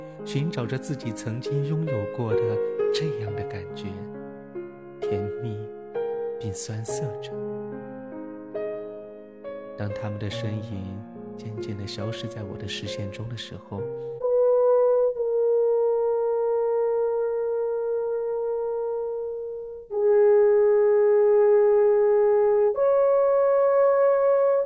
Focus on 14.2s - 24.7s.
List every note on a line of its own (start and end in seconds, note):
14.20 15.15 B4
15.15 19.90 A#4
19.90 22.75 G#4
22.75 24.65 C#5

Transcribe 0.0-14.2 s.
寻找着自己曾经拥有过的这样的感觉，甜蜜并酸涩着。当他们的身影渐渐地消失在我的视线中的时候，